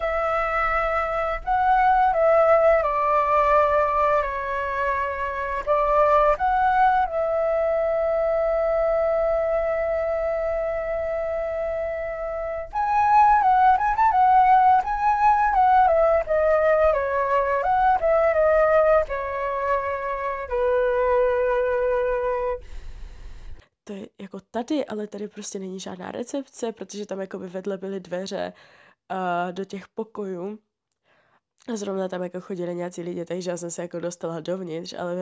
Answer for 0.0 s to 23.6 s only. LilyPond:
\new Staff \with { instrumentName = "flute" } { \time 4/4 \tempo 4 = 85 e''2 fis''4 e''4 | d''2 cis''2 | d''4 fis''4 e''2~ | e''1~ |
e''2 gis''4 fis''8 gis''16 a''16 | fis''4 gis''4 fis''8 e''8 dis''4 | cis''4 fis''8 e''8 dis''4 cis''4~ | cis''4 b'2. | }